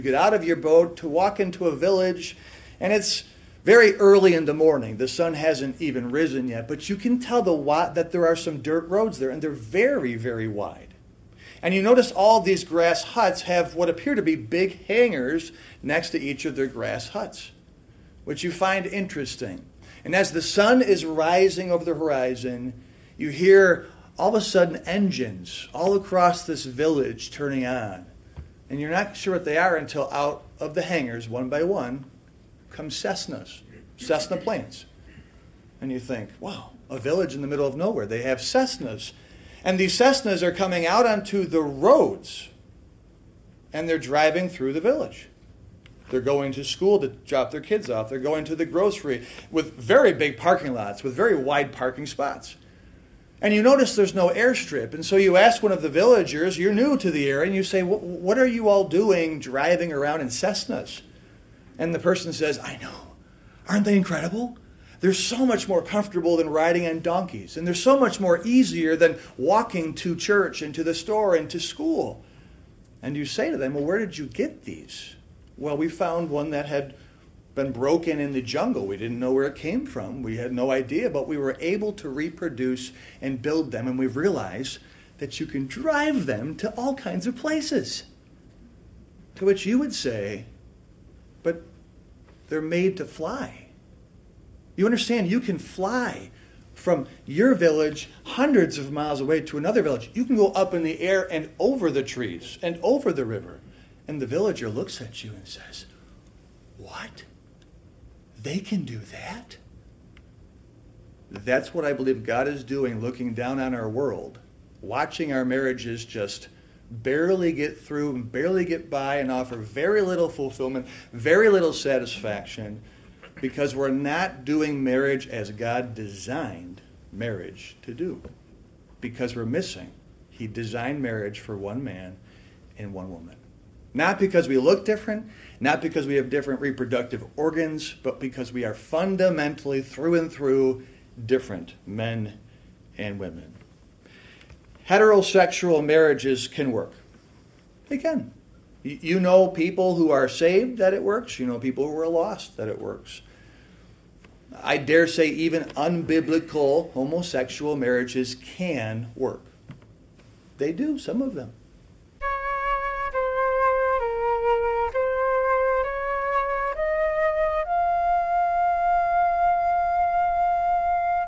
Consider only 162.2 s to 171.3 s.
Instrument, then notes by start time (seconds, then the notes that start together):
flute
162.21 C#5
163.12 C5
163.99 A#4
164.93 C5
165.83 C#5
166.75 D#5
167.64 F5